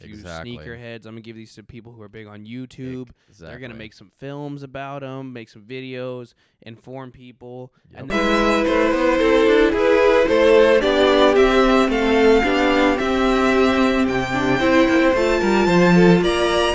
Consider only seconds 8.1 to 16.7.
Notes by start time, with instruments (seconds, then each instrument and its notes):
8.10 cello G#3, viola E4, violin B4 E5
8.65 cello A3, violin C5
8.92 cello B3
9.18 cello C4, violin A4
9.46 cello D4
9.71 cello E4, violin G#4 B4
10.28 cello A3, violin A4 C5
10.80 cello B3, viola D4, violin G4 D5
11.35 cello C4, viola C4, violin E5
11.88 cello A3, violin A4 F5
12.43 cello B3, viola D4, violin G4
12.96 viola C4, cello C4, violin E5
14.07 cello C3, violin G5
14.33 viola D4
14.58 cello C4, viola E4, violin C5
14.88 cello A#3
14.99 cello C4
15.14 cello A3, viola F4, violin A5
15.39 cello G3, violin A#4
15.66 cello F3, violin C5
15.94 violin A4
16.20 cello A#3, violin D5 A#5